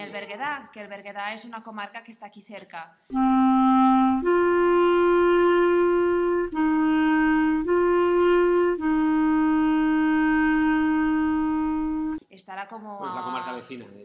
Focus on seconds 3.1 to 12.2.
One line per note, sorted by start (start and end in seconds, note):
3.10 4.22 C4
4.22 6.48 F4
6.52 7.64 D#4
7.64 8.77 F4
8.77 12.17 D#4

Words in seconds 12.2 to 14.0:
Estará como Pues la comarca vecina, de.